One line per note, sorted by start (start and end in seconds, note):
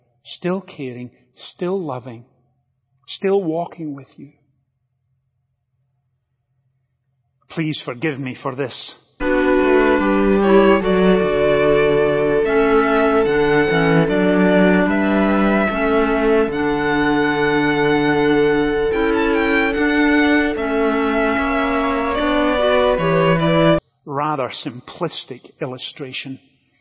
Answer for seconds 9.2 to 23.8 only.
9.20 9.59 B3
9.20 10.40 D4
9.20 10.00 F#4
9.20 10.41 B4
9.62 9.99 A3
9.99 10.80 G3
9.99 10.80 G4
10.41 10.80 E4
10.41 10.82 C#5
10.80 11.21 F#3
10.80 12.42 F#4
10.80 14.86 A4
10.80 12.44 D5
11.22 12.43 D3
12.43 13.24 A3
12.43 13.26 C#4
12.43 13.24 E5
13.24 13.67 D3
13.24 13.67 D4
13.24 14.05 F#5
13.68 14.09 E3
13.68 14.06 C#4
14.06 14.86 F#3
14.06 15.68 D4
14.06 14.89 D5
14.86 15.67 G3
14.86 15.67 B4
14.86 16.51 E5
15.69 16.47 A3
15.69 16.51 C#4
15.69 21.36 A4
16.47 18.90 D3
16.47 18.91 D4
16.47 18.91 F#5
18.91 19.75 C#4
18.91 19.72 E4
18.91 19.12 G5
19.14 19.33 A5
19.33 19.73 G5
19.72 20.53 D4
19.72 20.55 D4
19.72 20.54 F#5
20.55 21.36 A3
20.55 22.16 C#4
20.55 22.14 E5
21.37 22.18 A#3
21.37 22.57 C#5
22.14 22.98 B3
22.14 22.56 D4
22.14 22.95 D5
22.57 22.98 F#4
22.57 23.78 B4
22.98 23.79 E3
22.98 23.36 G4
22.98 23.39 C#5
23.36 23.77 E4
23.36 23.79 D5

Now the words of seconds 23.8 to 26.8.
rather simplistic illustration,